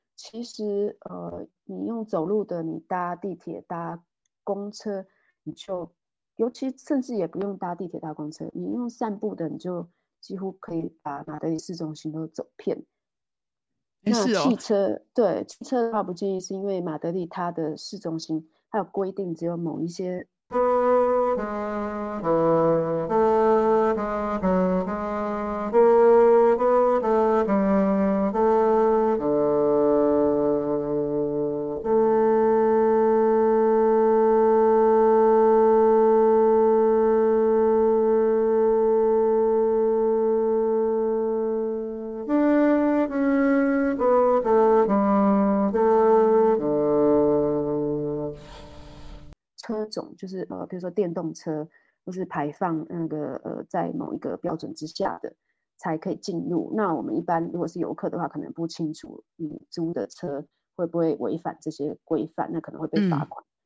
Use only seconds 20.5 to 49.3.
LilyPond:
\new Staff \with { instrumentName = "bassoon" } { \time 4/4 \tempo 4 = 69 b4 gis4 e4 a4 | gis8 fis8 gis4 ais4 b8 a8 | g4 a4 d2~ | d4 a2.~ |
a1~ | a1~ | a4 d'4 cis'4 b8 a8 | g4 a4 d2 | }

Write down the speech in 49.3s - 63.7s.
车种，就是呃，比如说电动车或是排放那个呃，在某一个标准之下的才可以进入。那我们一般如果是游客的话，可能不清楚你租的车会不会违反这些规范，那可能会被罚嗯款，